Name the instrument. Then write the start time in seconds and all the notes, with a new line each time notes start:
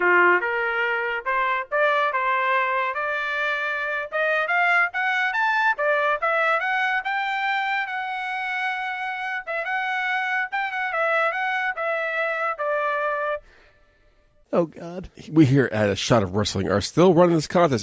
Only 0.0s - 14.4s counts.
trumpet
0.00 F4
0.40 A#4
1.25 C5
1.71 D5
2.12 C5
2.94 D5
4.11 D#5
4.47 F5
4.93 F#5
5.33 A5
5.77 D5
6.21 E5
6.60 F#5
7.04 G5
7.86 F#5
9.46 E5
9.64 F#5
10.51 G5
10.71 F#5
10.93 E5
11.32 F#5
11.76 E5
12.58 D5